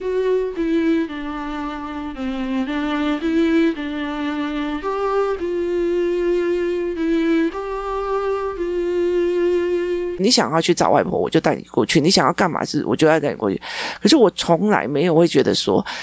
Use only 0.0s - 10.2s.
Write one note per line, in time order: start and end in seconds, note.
0.00 0.54 F#4
0.56 1.08 E4
1.08 2.15 D4
2.15 2.66 C4
2.66 3.20 D4
3.21 3.74 E4
3.75 4.82 D4
4.82 5.36 G4
5.39 6.96 F4
6.96 7.50 E4
7.52 8.57 G4
8.57 10.17 F4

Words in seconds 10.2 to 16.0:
你想要去找外婆，我就带你过去；你想要干嘛是，我就要带你过去。可是我从来没有会觉得说，